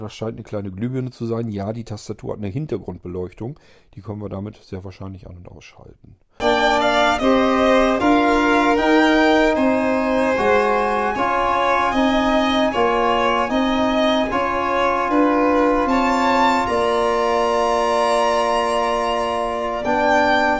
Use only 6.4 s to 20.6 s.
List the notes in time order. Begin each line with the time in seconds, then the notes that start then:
6.40 A#3 D4 D5 G5
6.81 F5
7.18 C4 G4 C5 D#5
7.98 D4 F4 A#4 F5
8.76 D#4 G5
9.54 C4 C5 G#5
10.37 G#3 F#4
11.15 C#4 F4 C#5
11.91 C4 D#4 D#5
12.72 A#3 F4 C#5
13.48 C4 D#4 D#5
14.31 C#4 F4 C#5
15.09 D4 B4
15.85 C4 C#5 A5
16.66 A#3 D5 A#5
19.84 B3 D4 G5